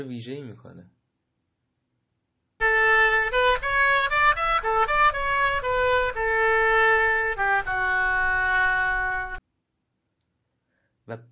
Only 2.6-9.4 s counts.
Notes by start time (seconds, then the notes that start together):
2.60 A4
3.32 B4
3.62 C#5
4.10 D5
4.35 E5
4.63 A4
4.87 D5
5.12 C#5
5.62 B4
6.15 A4
7.36 G4
7.66 F#4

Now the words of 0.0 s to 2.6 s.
ویژه‌ای می‌کنه.